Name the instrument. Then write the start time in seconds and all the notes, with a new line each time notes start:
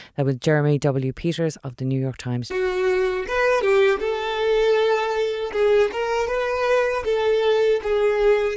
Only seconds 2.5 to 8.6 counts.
violin
2.50 F#4
3.27 B4
3.61 G4
3.99 A4
5.52 G#4
5.92 A#4
6.27 B4
7.05 A4
7.82 G#4